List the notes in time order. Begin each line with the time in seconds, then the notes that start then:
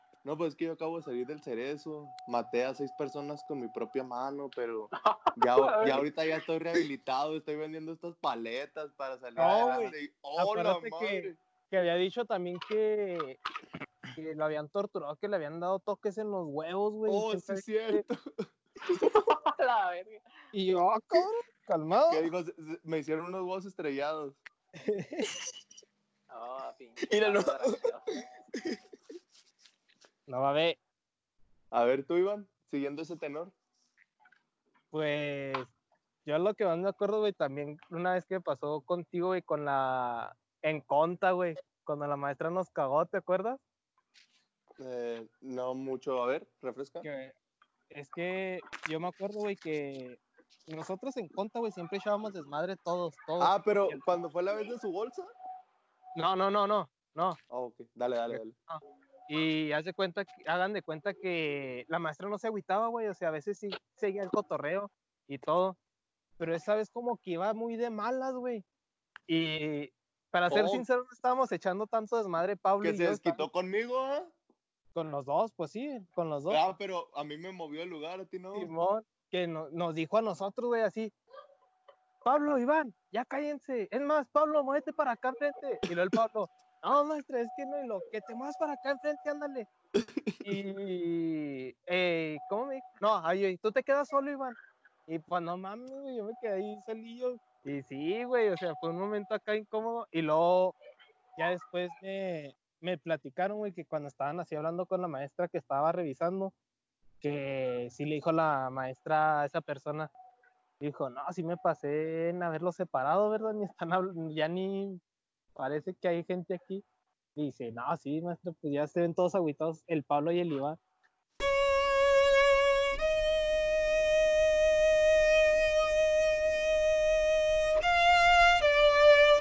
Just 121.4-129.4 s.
121.40 C#5
122.98 D#5
127.82 F5
128.61 D5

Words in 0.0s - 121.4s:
no, pues es que yo acabo de salir del cerezo, maté a seis personas con mi propia mano, pero ya, ya ahorita ya estoy rehabilitado, estoy vendiendo estas paletas para salir No, adelante. Y, ¡Oh, la que-! Que había dicho también que, que lo habían torturado, que le habían dado toques en los huevos, güey. ¡Oh, sí es cierto! A la verga. Y yo, ah, cabrón, calmado. Que digo, me hicieron unos huevos estrellados. No, pinche. No va a ver, A ver, tú, Iván, siguiendo ese tenor. pues yo lo que más me acuerdo, güey, también una vez que pasó contigo, güey, con la en conta, güey, cuando la maestra nos cagó, ¿te acuerdas? Eh, no mucho, a ver, refresca. Que es que yo me acuerdo, güey, que nosotros en conta, güey, siempre echábamos desmadre todos, todos. Ah, pero cuando fue la vez de su bolsa. No, no, no, no, no. Ah, ok, dale, dale, dale. Y haz de cuenta, hagan de cuenta que la maestra no se agüitaba, güey, o sea, a veces sí seguía el cotorreo y todo, pero esa vez como que iba muy de malas, güey. Y para ser Oh. sincero, no estábamos echando tanto desmadre, Pablo Que y se yo, desquitó conmigo, ¿ah? con los dos, pues sí, con los dos. Ah, pero a mí me movió el lugar, a ti no. Simón, que no- nos dijo a nosotros, güey, así, Pablo, Iván, ya cállense. Es más, Pablo, muévete para acá enfrente. Y luego el Pablo, no, maestra, es que no, y lo que te muevas para acá enfrente, ándale. Y, eh, ¿cómo me? No, ay, tú te quedas solo, Iván. Y pues no mames, güey, yo me quedé ahí solillo. Y sí, güey, o sea, fue un momento acá incómodo. Y luego, ya después me, me platicaron, güey, que cuando estaban así hablando con la maestra que estaba revisando, que sí le dijo la maestra a esa persona, dijo, no, sí me pasé en haberlos separado, ¿verdad? Ni están habl- ya ni parece que hay gente aquí. Dice, no, sí, maestro, pues ya se ven todos aguitados, el Pablo y el Iván.